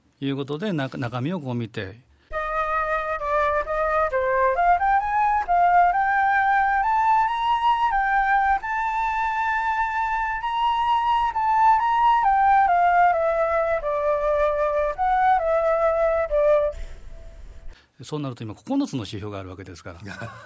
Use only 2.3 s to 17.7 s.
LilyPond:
\new Staff \with { instrumentName = "flute" } { \time 4/4 \tempo 4 = 133 dis''2 d''4 dis''4 | c''4 f''8 g''8 gis''4 f''4 | g''2 a''4 ais''4~ | ais''8 g''4. a''2~ |
a''2 ais''2 | a''4 ais''4 g''4 f''4 | e''4. d''2~ d''8 | fis''4 e''2 d''4 | }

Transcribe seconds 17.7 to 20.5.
そうなると今、9つの指標があるわけですから、